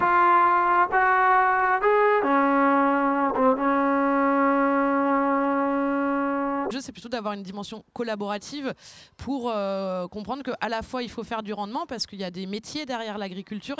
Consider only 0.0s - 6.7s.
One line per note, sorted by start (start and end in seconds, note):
0.00 0.89 F4
0.92 1.81 F#4
1.81 2.22 G#4
2.22 3.34 C#4
3.35 3.56 C4
3.56 6.69 C#4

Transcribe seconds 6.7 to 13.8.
jeu c'est plutôt d'avoir une dimension collaborative pour euh, comprendre qu'à la fois il faut faire du rendement parce qu'il y a des métiers derrière l'agriculture,